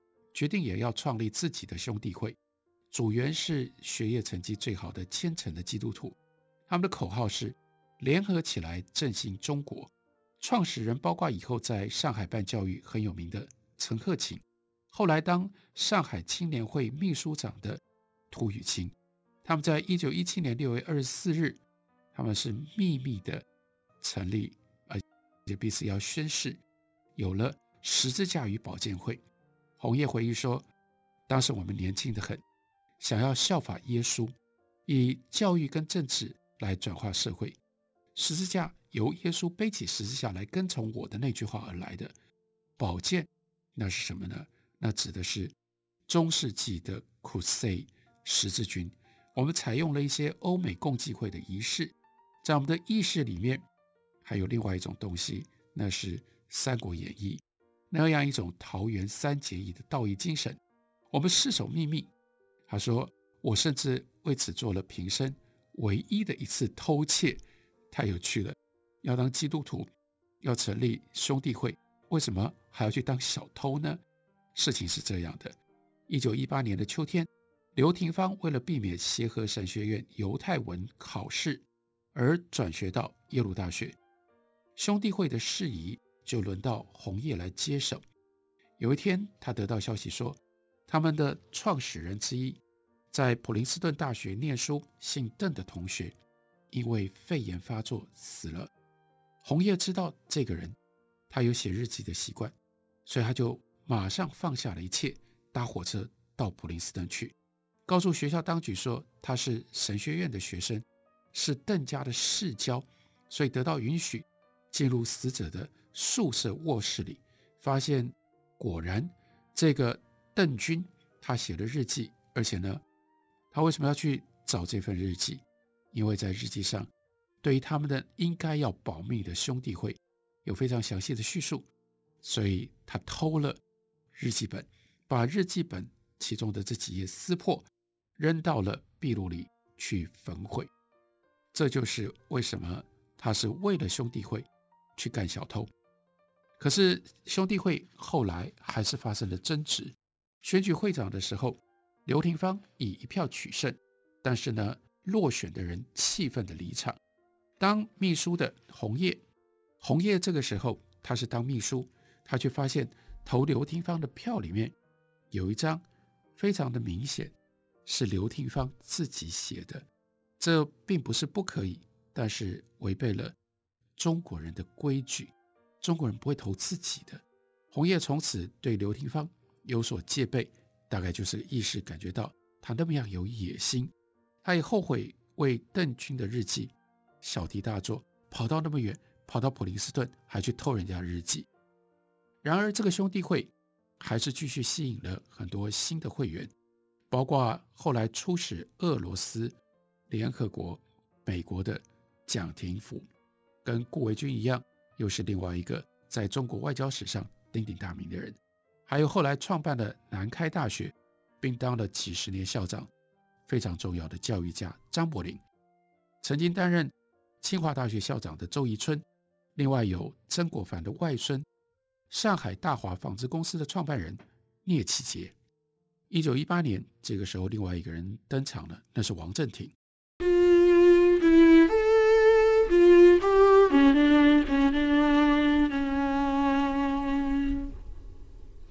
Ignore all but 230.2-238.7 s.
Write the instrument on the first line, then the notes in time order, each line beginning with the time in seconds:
viola
230.20 F4
231.21 E4
231.69 A4
232.69 F4
233.21 G4
233.70 C#4
233.93 D4
234.48 C#4
234.72 D4
235.70 C#4